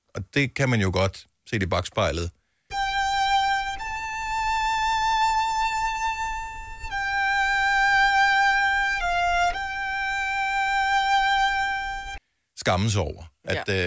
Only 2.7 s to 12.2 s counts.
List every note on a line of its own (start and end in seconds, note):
2.70 3.76 G5
3.79 6.90 A5
6.90 9.00 G5
9.00 9.52 F5
9.53 12.16 G5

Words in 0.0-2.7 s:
Og det kan man jo godt se i bagspejlet